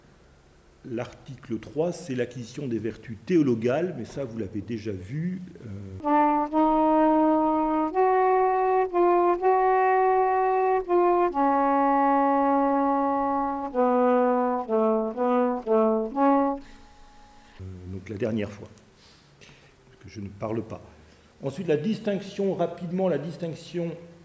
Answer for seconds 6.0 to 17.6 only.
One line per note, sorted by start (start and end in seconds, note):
6.00 6.48 D4
6.49 7.90 D#4
7.90 8.86 F#4
8.89 9.37 F4
9.37 10.81 F#4
10.84 11.30 F4
11.30 13.70 C#4
13.71 14.65 B3
14.65 15.13 A3
15.14 15.62 B3
15.63 16.11 A3
16.11 16.59 C#4